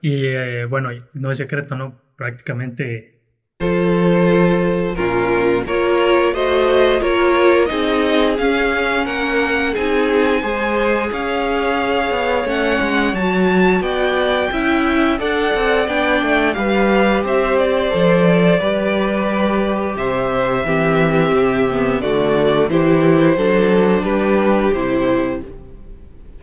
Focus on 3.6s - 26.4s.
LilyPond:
<<
  \new Staff \with { instrumentName = "violin" } { \time 4/4 \tempo 4 = 88 c''2 ais'4 cis''4 | dis''4 cis''4 dis''4 f''4 | fis''4 gis''2 f''4~ | f''4 fis''4 a''4 g''4~ |
g''4 fis''4 g''4 f''4 | e''8 d''2.~ d''8 | e''2. d''4 | c''2 b'4 c''4 | }
  \new Staff \with { instrumentName = "violin" } { \time 4/4 a'2 f'4 ais'4 | c''4 ais'4 gis'2 | ais'4 gis'4 c''4 cis''4~ | cis''2. d''4 |
e''4 d''2 b'4 | c''2 b'2 | c''4 g'2 fis'4 | g'4 a'4 g'2 | }
  \new Staff \with { instrumentName = "viola" } { \time 4/4 f'2 cis'4 f'4 | fis'4 f'4 dis'4 cis'4~ | cis'4 dis'4 gis'2~ | gis'4 cis'4 fis'2 |
e'4 a'4 d'4 g'4~ | g'4 a'4 g'2~ | g'4 c'4. b8 a4 | e'4 d'2 e'4 | }
  \new Staff \with { instrumentName = "cello" } { \time 4/4 f2 ais,4 ais4 | a4 ais4 c'4 cis'4 | ais4 c'4 gis4 cis'4~ | cis'8 b8 a8 gis8 fis4 b4 |
cis'4 d'8 c'8 b8 a8 g4 | c'4 f4 g2 | c4 e4 c4 d4 | e4 fis4 g4 c4 | }
>>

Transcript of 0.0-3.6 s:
Y eh, bueno, no es secreto, ¿no? Prácticamente